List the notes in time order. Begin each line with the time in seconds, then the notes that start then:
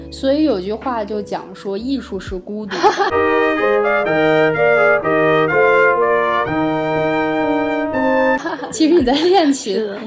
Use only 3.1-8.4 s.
3.10 D#4 G4 A#4 D#5
3.55 G#3 G#4 C5
3.83 D5 F5
4.04 D#3 A#4 D#5 G5
4.53 A#3 D5 F5
4.77 G#4
5.02 D#3 G4 A#4 D#5
5.47 A3 F4 C5 F5
5.94 A#3 A#4
6.00 D5
6.45 D#3 D#4 G5
6.95 D#4
7.41 D4
7.92 C4 C5 A5